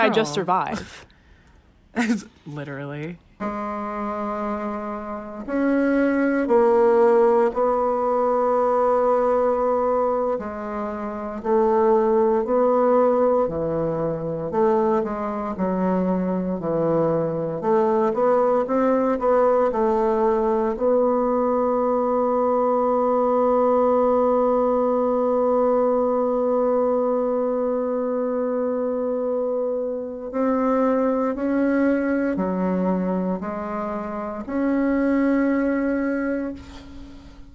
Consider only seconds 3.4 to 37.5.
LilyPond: \new Staff \with { instrumentName = "bassoon" } { \time 4/4 \tempo 4 = 58 gis2 cis'4 ais4 | b2~ b8. gis4 a16~ | a8. b4 e4 a8 gis8 fis16~ | fis8. e4 a8 b8 c'8 b8 a16~ |
a8. b2.~ b16~ | b1~ | b2 c'4 cis'4 | fis4 gis4 cis'2 | }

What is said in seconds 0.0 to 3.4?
like, I just survive?" literally,